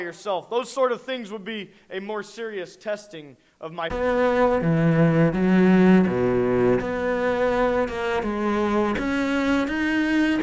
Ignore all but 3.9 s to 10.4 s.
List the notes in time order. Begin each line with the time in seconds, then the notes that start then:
3.90 B3
4.61 E3
5.33 F#3
6.07 B2
6.80 B3
7.88 A#3
8.22 G#3
8.98 C#4
9.67 D#4